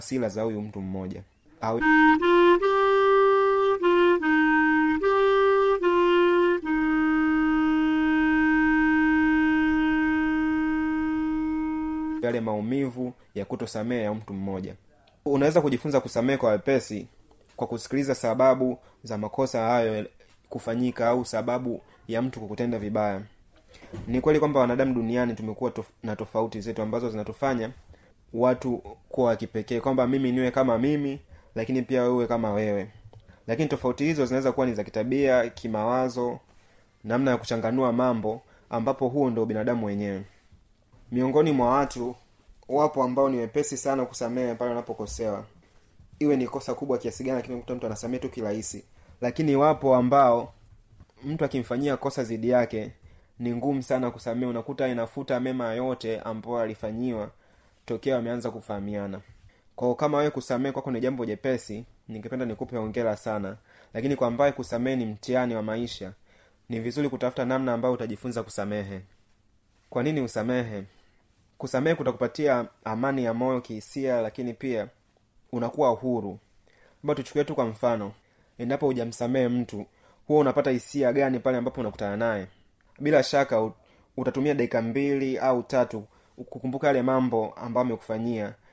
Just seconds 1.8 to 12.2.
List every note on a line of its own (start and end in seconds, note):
1.80 2.17 D#4
2.19 2.59 F4
2.59 3.79 G4
3.80 4.19 F4
4.19 4.99 D#4
5.00 5.79 G4
5.79 6.59 F4
6.62 12.22 D#4